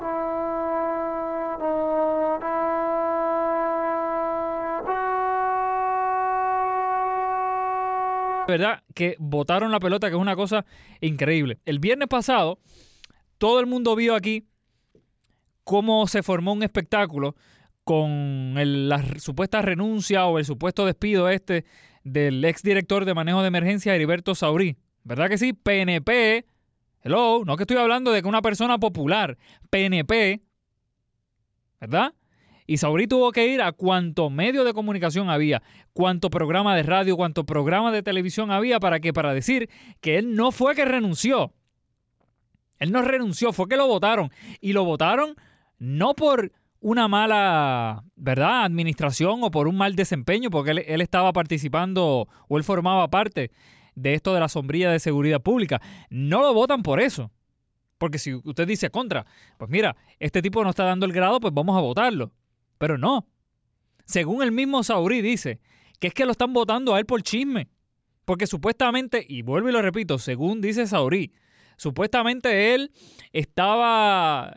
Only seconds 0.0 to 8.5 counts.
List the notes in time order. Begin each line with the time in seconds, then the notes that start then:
0.00 E4
1.59 D#4
2.40 E4
4.86 F#4